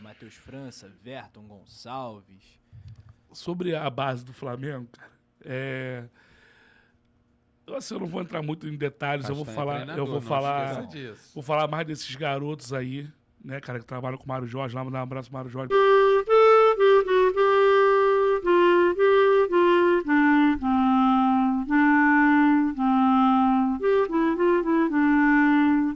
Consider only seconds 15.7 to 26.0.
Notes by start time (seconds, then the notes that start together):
15.70 G4
16.26 A4
16.76 G4
17.04 F#4
17.34 G4
18.42 F4
18.95 G4
19.48 F4
20.04 D4
20.58 C4
21.66 D4
22.74 C4
23.80 G4
24.09 E4
24.35 F4
24.63 E4
24.89 D4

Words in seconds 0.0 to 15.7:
Matheus França, Verton Gonçalves. Sobre a base do Flamengo, cara, é. Eu, assim, eu não vou entrar muito em detalhes, eu vou é falar, eu vou falar, vou falar mais desses garotos aí, né, cara, que trabalham com o Mário Jorge, lá mandar um abraço pro Mário Jorge,